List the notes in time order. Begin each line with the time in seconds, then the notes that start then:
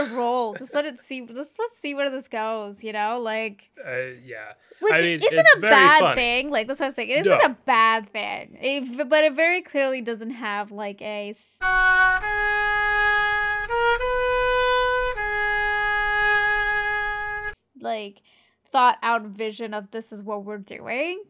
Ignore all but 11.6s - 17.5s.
11.61 F#4
12.21 G#4
13.68 A#4
13.99 B4
15.15 G#4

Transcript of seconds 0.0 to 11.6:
it roll. just let it see let's let's see where this goes, you know? Like Uh, yeah. which I mean, isn't a bad funny. thing. Like that's what I'm saying. It isn't No. a bad thing. It, but it very clearly doesn't have like a